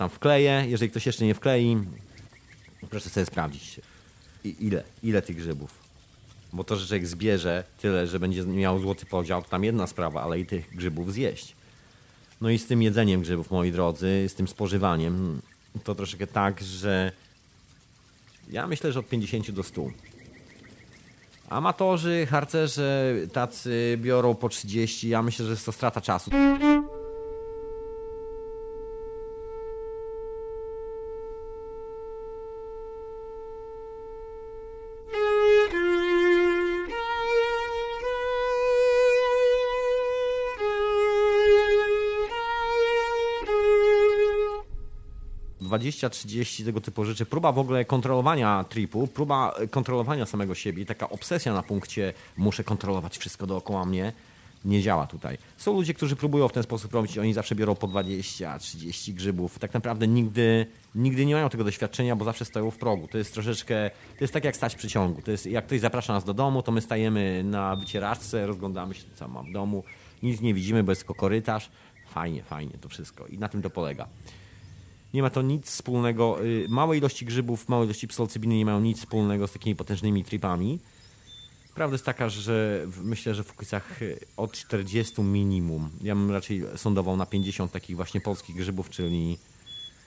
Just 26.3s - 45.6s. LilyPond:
\new Staff \with { instrumentName = "violin" } { \time 4/4 \tempo 4 = 105 cis'8 d'8 a'2.~ | a'1~ | a'1~ | a'2.~ a'8 gis'8~ |
gis'8 f'2 ais'4.~ | ais'8 b'2.~ b'8~ | b'4 gis'2. | ais'2 gis'2 | }